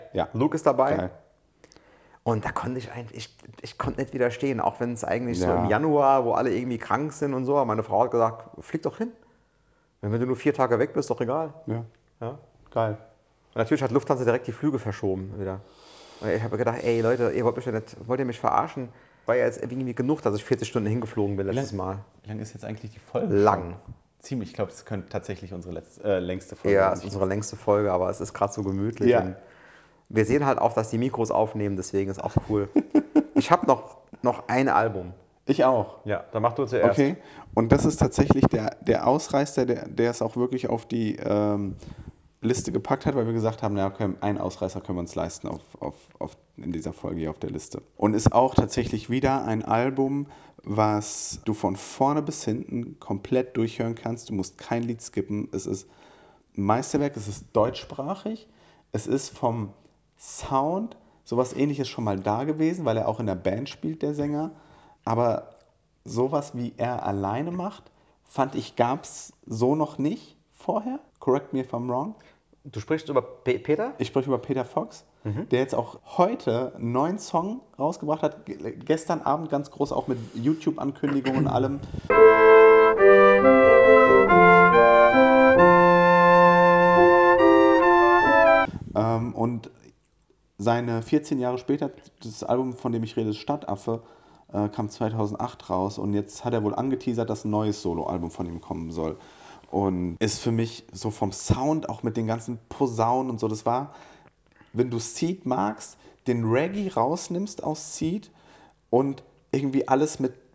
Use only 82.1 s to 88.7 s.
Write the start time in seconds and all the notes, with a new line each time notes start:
82.10 A3 E4 A4 C5
82.97 G3 G4 B4 D5
83.41 C4 C5 E5
83.66 A#3
83.83 A3 C4
84.06 G3 A#4
84.28 F3 F4 A4 F5
84.70 A#3 D5 G5
85.12 C4 E4 C5
85.56 F3 F4 A5
86.96 F4
87.38 E4 G4 A#5
87.79 F4 A5
87.99 D5
88.24 C#4 E4 E5
88.45 G5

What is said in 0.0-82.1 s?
ja, Luke ist dabei. Geil. Und da konnte ich eigentlich, ich, ich konnte nicht widerstehen, auch wenn es eigentlich ja. so im Januar, wo alle irgendwie krank sind und so, aber meine Frau hat gesagt, flieg doch hin. Wenn du nur vier Tage weg bist, doch egal. Ja. ja? Geil. Und natürlich hat Lufthansa direkt die Flüge verschoben wieder. Und ich habe gedacht, ey Leute, ihr wollt, mich ja nicht, wollt ihr mich verarschen? War ja jetzt irgendwie genug, dass ich 40 Stunden hingeflogen bin letztes Mal. Wie lang ist jetzt eigentlich die Folge? Lang. Ziemlich. Ich glaube, es könnte tatsächlich unsere letzte, äh, längste Folge sein. Ja, es ist unsere längste Folge, aber es ist gerade so gemütlich. Ja. wir sehen halt auch, dass die Mikros aufnehmen, deswegen ist auch cool. ich habe noch, noch ein Album. Ich auch. Ja, dann mach du zuerst. Okay. Und das ist tatsächlich der, der Ausreißer, der, der es auch wirklich auf die ähm, Liste gepackt hat, weil wir gesagt haben, ja, okay, einen Ausreißer können wir uns leisten auf, auf, auf, in dieser Folge hier auf der Liste. Und ist auch tatsächlich wieder ein Album, was du von vorne bis hinten komplett durchhören kannst. Du musst kein Lied skippen. Es ist Meisterwerk, es ist deutschsprachig. Es ist vom Sound sowas ähnliches schon mal da gewesen, weil er auch in der Band spielt, der Sänger. Aber sowas wie er alleine macht, fand ich, gab es so noch nicht vorher. Correct me if I'm wrong. Du sprichst über P Peter? Ich spreche über Peter Fox, mhm. der jetzt auch heute einen neuen Song rausgebracht hat. Gestern Abend ganz groß, auch mit YouTube-Ankündigungen und allem.